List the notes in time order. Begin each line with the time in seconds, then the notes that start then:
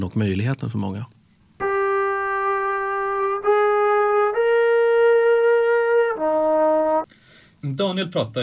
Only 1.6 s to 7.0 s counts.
1.60 G4
3.43 G#4
4.34 A#4
6.16 D#4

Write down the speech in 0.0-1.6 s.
och möjligheten för många.